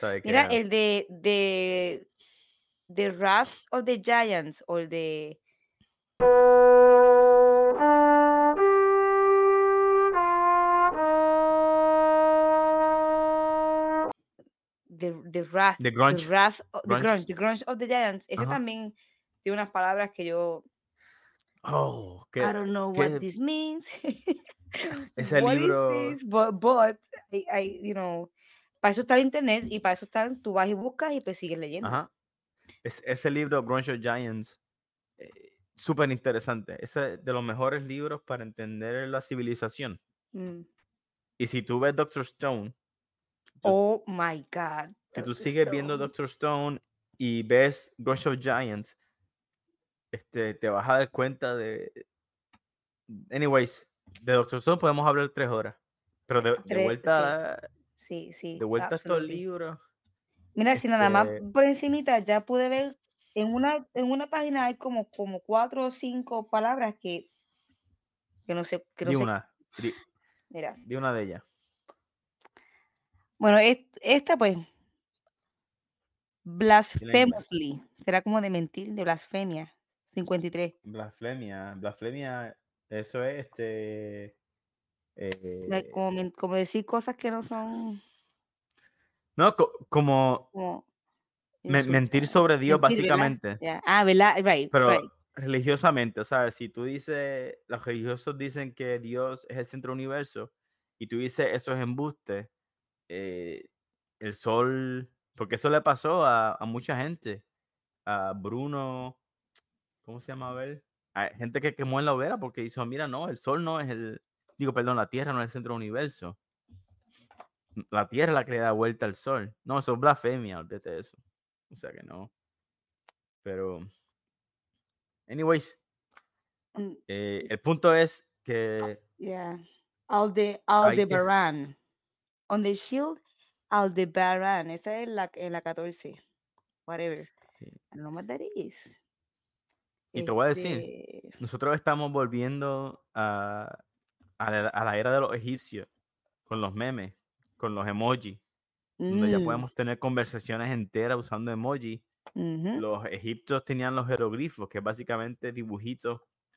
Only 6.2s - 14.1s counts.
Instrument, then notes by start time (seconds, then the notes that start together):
trombone
6.20 B3
7.78 D4
8.56 G4
10.13 F4
10.93 D#4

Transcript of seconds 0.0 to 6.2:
Mira, el de, de The Wrath of the Giants o el de